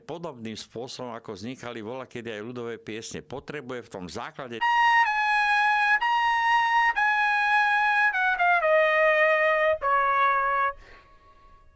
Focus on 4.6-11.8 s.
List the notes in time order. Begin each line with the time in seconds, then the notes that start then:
4.60 A#5
5.05 G#5
6.00 A#5
6.95 G#5
8.13 F#5
8.38 F5
8.61 D#5
9.81 C#5